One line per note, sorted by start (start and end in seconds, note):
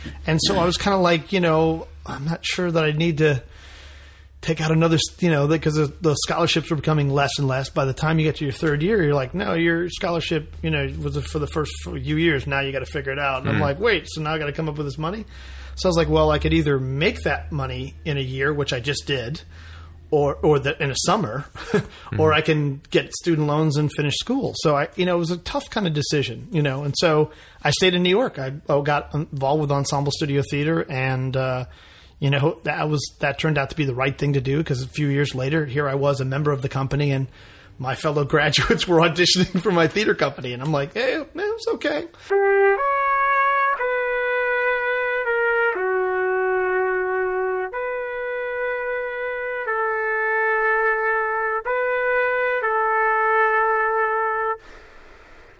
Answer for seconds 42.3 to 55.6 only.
42.30 42.76 G4
42.76 43.75 C#5
43.79 45.25 B4
45.25 45.74 A#4
45.75 47.72 F#4
47.72 49.66 B4
49.66 51.63 A4
51.65 52.62 B4
52.62 54.59 A4